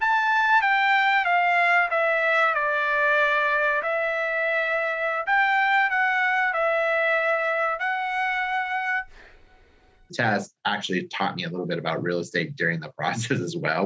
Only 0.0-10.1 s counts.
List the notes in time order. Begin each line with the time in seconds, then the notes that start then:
0.00 A5
0.61 G5
1.24 F5
1.90 E5
2.54 D5
3.82 E5
5.26 G5
5.90 F#5
6.53 E5
7.79 F#5